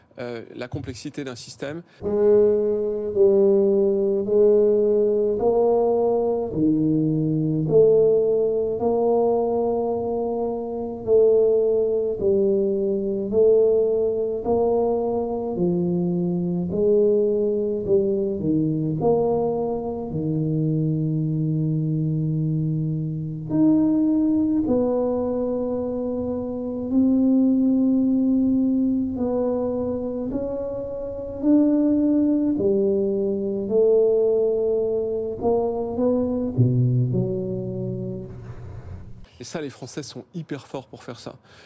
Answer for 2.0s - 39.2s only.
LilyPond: \new Staff \with { instrumentName = "tuba" } { \time 4/4 \tempo 4 = 53 gis4 g4 gis4 ais4 | dis4 a4 ais2 | a4 g4 a4 ais4 | f4 gis4 g8 dis8 ais4 |
dis2. dis'4 | b2 c'2 | b4 cis'4 d'4 g4 | a4. ais8 b8 b,8 fis4 | }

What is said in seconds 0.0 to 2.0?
euh, la complexité d'un système,